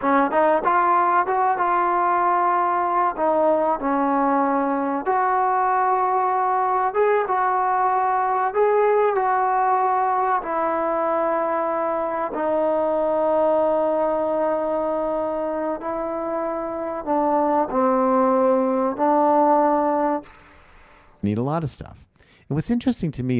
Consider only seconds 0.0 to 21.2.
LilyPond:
\new Staff \with { instrumentName = "trombone" } { \time 4/4 \tempo 4 = 95 cis'8 dis'8 f'4 fis'8 f'4.~ | f'4 dis'4 cis'2 | fis'2. gis'8 fis'8~ | fis'4. gis'4 fis'4.~ |
fis'8 e'2. dis'8~ | dis'1~ | dis'4 e'2 d'4 | c'2 d'2 | }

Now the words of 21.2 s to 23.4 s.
to need a lot of stuff. And what's interesting to me